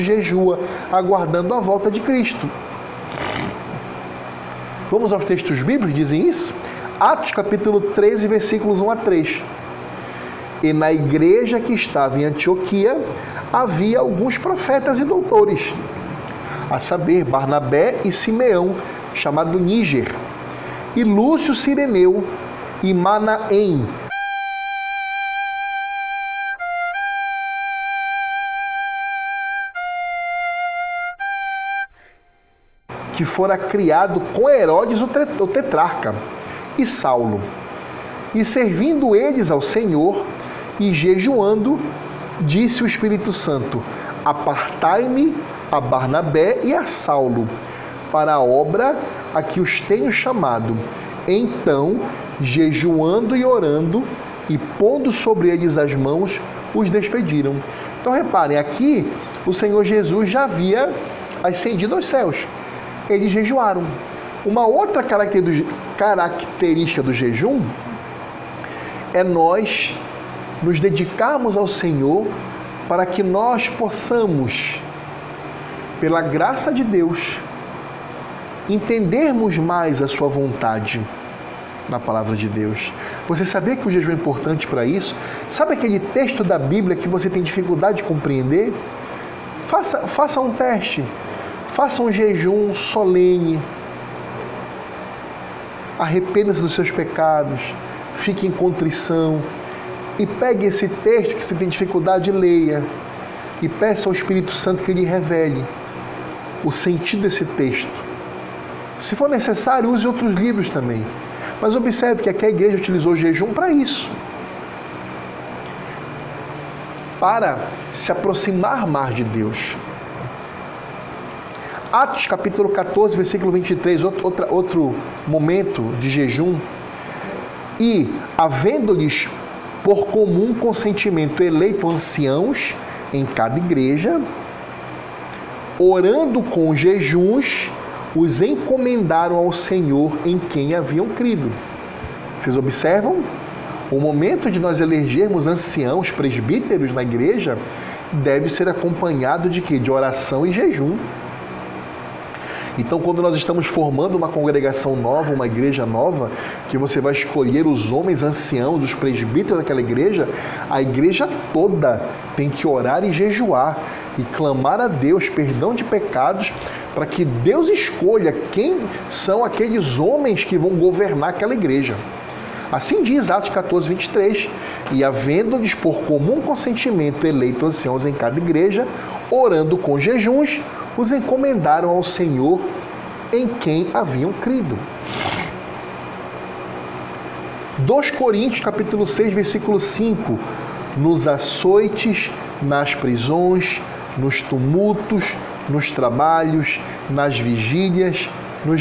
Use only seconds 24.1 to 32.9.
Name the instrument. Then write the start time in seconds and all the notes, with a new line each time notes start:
trumpet
24.10 G5
26.58 F5
26.93 G5
29.74 F5
31.18 G5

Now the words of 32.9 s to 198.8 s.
que fora criado com Herodes o tetrarca, e Saulo. E servindo eles ao Senhor e jejuando, disse o Espírito Santo: Apartai-me a Barnabé e a Saulo para a obra a que os tenho chamado. Então, jejuando e orando, e pondo sobre eles as mãos, os despediram. Então reparem, aqui o Senhor Jesus já havia ascendido aos céus. Eles jejuaram. Uma outra característica do jejum é nós nos dedicarmos ao Senhor para que nós possamos, pela graça de Deus, entendermos mais a Sua vontade na palavra de Deus. Você sabia que o jejum é importante para isso? Sabe aquele texto da Bíblia que você tem dificuldade de compreender? Faça, faça um teste. Faça um jejum solene. arrependa-se dos seus pecados, fique em contrição e pegue esse texto que você tem dificuldade e leia e peça ao Espírito Santo que lhe revele o sentido desse texto. Se for necessário, use outros livros também. Mas observe que aqui a igreja utilizou o jejum para isso. Para se aproximar mais de Deus. Atos capítulo 14, versículo 23, outro, outro momento de jejum. E, havendo-lhes por comum consentimento eleito anciãos em cada igreja, orando com jejuns, os encomendaram ao Senhor em quem haviam crido. Vocês observam? O momento de nós elegermos anciãos, presbíteros na igreja, deve ser acompanhado de quê? De oração e jejum. Então, quando nós estamos formando uma congregação nova, uma igreja nova, que você vai escolher os homens anciãos, os presbíteros daquela igreja, a igreja toda tem que orar e jejuar e clamar a Deus perdão de pecados para que Deus escolha quem são aqueles homens que vão governar aquela igreja. Assim diz Atos 14, 23. E havendo-lhes por comum consentimento eleito anciãos em cada igreja, orando com jejuns, os encomendaram ao Senhor em quem haviam crido. 2 Coríntios capítulo 6, versículo 5. Nos açoites, nas prisões, nos tumultos, nos trabalhos, nas vigílias, nos